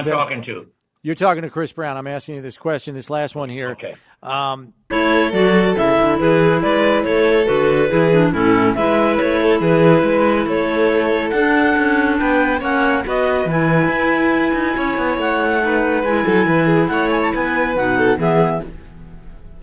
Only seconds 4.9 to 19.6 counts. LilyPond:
<<
  \new Staff \with { instrumentName = "clarinet" } { \time 4/4 \tempo 4 = 140 cis''4 d''4 e''4 b'4 | d''4 cis''4 b'2 | a'4 e''4 cis''4 b'4~ | b'4 cis''2 fis''4~ |
fis''4 g''4 fis''4 dis''4 | gis''1 | fis''2 gis''2 | fis''8 gis''16 a''16 gis''4 fis''4 e''4 | }
  \new Staff \with { instrumentName = "violin" } { \time 4/4 a'2. gis'4 | b'4 a'2 gis'4 | e'4 b'4. a'8 gis'4 | b'4 a'2.~ |
a'4 b'4 cis''4 b'4~ | b'2. cis''4~ | cis''4 b'4. a'8 b'8 gis'8 | cis''4 b'4. a'8 gis'4 | }
  \new Staff \with { instrumentName = "clarinet" } { \time 4/4 e'4 fis'4 e'2~ | e'2 fis'4 e'8 d'8 | cis'4 e'2.~ | e'2. d'4~ |
d'2 cis'4 fis'4 | e'1~ | e'4 dis'4 e'2~ | e'2 dis'4 b4 | }
  \new Staff \with { instrumentName = "cello" } { \time 4/4 a4 fis4 cis8 d8 e4 | gis4 a4 d4 e4 | a,4 gis4 a4 e4 | gis4 a2 d'4 |
cis'4 b4 ais4 b4 | e4 e'4. dis'8 cis'8 b8 | a2 gis8 fis8 e4 | a4 b4 b,4 e4 | }
>>